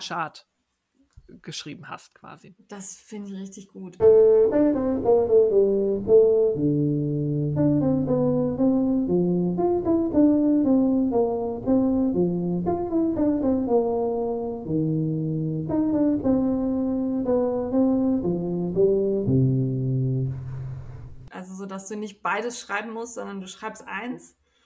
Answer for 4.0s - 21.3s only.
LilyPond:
\new Staff \with { instrumentName = "tuba" } { \time 4/4 \tempo 4 = 118 a4 d'8 c'8 ais8 a8 g4 | a4 d2 d'8 c'8 | b4 c'4 f4 f'8 e'8 | d'4 c'4 ais4 c'4 |
f4 f'8 e'8 d'8 c'8 ais4~ | ais4 dis2 dis'8 d'8 | c'2 b4 c'4 | f4 g4 c2 | }